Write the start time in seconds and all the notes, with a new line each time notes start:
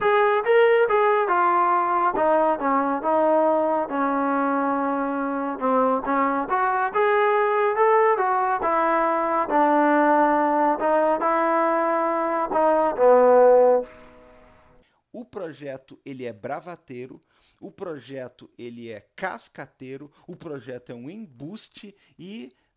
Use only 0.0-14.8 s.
0.01 G#4
0.44 A#4
0.88 G#4
1.28 F4
2.15 D#4
2.59 C#4
3.02 D#4
3.88 C#4
5.59 C4
6.05 C#4
6.49 F#4
6.94 G#4
7.76 A4
8.17 F#4
8.62 E4
9.49 D4
10.79 D#4
11.20 E4
12.52 D#4
12.96 B3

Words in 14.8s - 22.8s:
O projeto ele é bravateiro, o projeto ele é cascateiro, o projeto é um embuste e